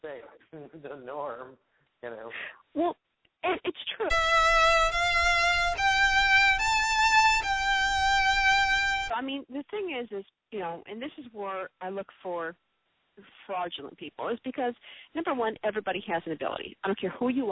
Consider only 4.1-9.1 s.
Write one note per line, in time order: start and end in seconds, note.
4.10 4.91 E5
4.91 5.74 F5
5.77 6.58 G5
6.58 7.42 A5
7.43 9.09 G5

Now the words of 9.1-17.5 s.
I mean, the thing is, is you know, and this is where I look for fraudulent people, is because number one, everybody has an ability. I don't care who you